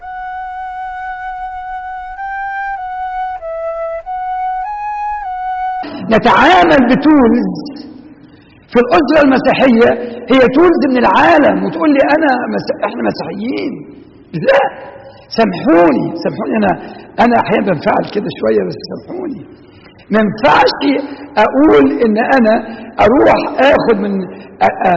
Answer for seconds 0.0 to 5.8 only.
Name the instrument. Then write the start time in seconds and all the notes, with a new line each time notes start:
flute
0.00 F#5
2.16 G5
2.76 F#5
3.40 E5
4.03 F#5
4.64 G#5
5.23 F#5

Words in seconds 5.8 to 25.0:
نتعامل بتولز في الأسرة المسيحية هي تولز من العالم. وتقول لي أنا مس... إحنا مسيحيين. لا. سامحوني. سامحوني. أنا أنا أحيانا بنفعل كده شوية بس سامحوني. ما ينفعش أقول إن أنا أروح آخد من